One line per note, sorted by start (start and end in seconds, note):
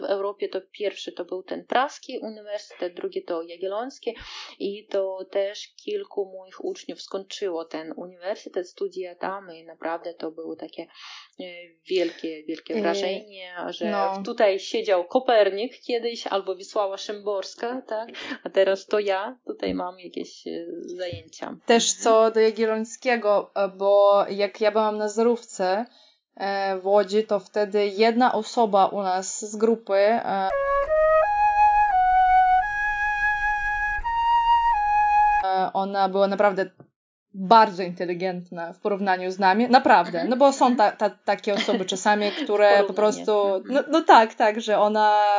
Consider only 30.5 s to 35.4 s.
30.50 30.85 C#5
30.87 31.22 D#5
31.22 31.91 G#5
31.91 32.60 F#5
32.60 34.00 G#5
34.03 34.72 A#5
34.72 35.42 G#5